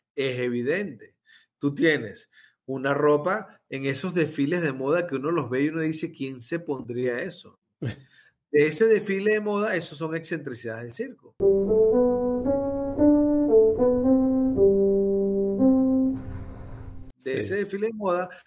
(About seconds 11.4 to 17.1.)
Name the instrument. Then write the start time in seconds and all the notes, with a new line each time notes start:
tuba
11.40 G3
11.67 A3
11.91 B3
12.44 C#4
12.97 D4
13.48 A3
13.78 B3
14.03 C4
14.56 G3
15.58 C4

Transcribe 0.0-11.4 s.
es evidente. Tú tienes una ropa en esos desfiles de moda que uno los ve y uno dice, ¿quién se pondría eso? De ese desfile de moda, esos son excentricidades de circo.